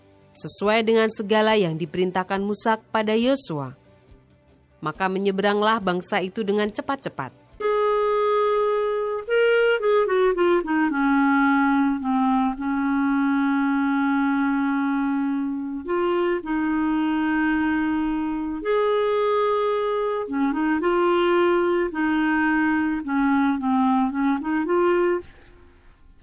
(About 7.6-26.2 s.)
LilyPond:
\new Staff \with { instrumentName = "clarinet" } { \time 4/4 \tempo 4 = 109 gis'2. ais'4 | gis'8 fis'8 f'8 dis'8 cis'2 | c'4 cis'2.~ | cis'2. f'4 |
dis'1 | gis'2. cis'8 dis'8 | f'2 dis'2 | cis'4 c'4 cis'8 dis'8 f'4 | }